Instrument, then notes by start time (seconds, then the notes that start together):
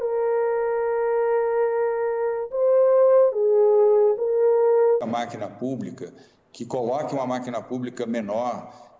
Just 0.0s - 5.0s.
horn
0.00 A#4
2.51 C5
3.32 G#4
4.17 A#4